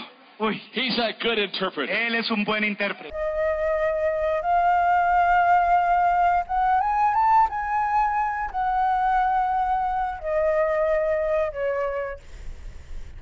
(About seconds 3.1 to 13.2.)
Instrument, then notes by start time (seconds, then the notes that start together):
flute
3.10 D#5
4.41 F5
6.46 F#5
6.80 G#5
7.14 A5
7.49 G#5
8.51 F#5
10.19 D#5
11.51 C#5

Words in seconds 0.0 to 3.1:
Ah. Uy, He's a good interpreter. él es un buen intérprete.